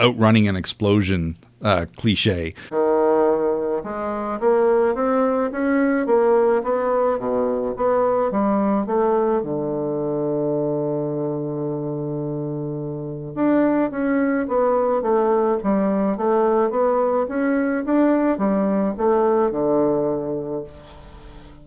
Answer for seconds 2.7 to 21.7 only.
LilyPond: \new Staff \with { instrumentName = "bassoon" } { \time 4/4 \tempo 4 = 107 dis2 gis4 ais4 | c'4 cis'4 ais4 b4 | b,4 b4 g4 a4 | d1~ |
d2. d'4 | cis'4 b4 a4 g4 | a4 b4 cis'4 d'4 | g4 a4 d2 | }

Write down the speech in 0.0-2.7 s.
outrunning an explosion uh, cliche,